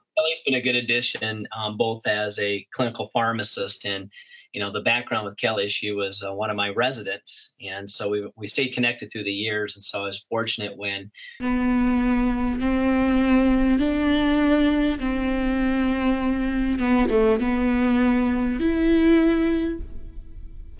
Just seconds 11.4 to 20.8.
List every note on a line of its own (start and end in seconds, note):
11.40 12.59 B3
12.59 13.78 C4
13.78 14.98 D4
14.99 16.79 C4
16.79 17.09 B3
17.09 17.39 A3
17.39 18.59 B3
18.59 19.79 E4